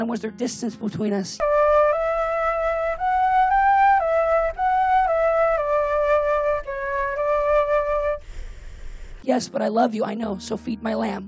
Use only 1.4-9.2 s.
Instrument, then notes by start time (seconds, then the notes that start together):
flute
1.40 D5
1.92 E5
2.97 F#5
3.50 G5
3.99 E5
4.56 F#5
5.07 E5
5.57 D5
6.65 C#5
7.16 D5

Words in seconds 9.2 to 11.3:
Yes, but I love you. I know. So feed my lamb.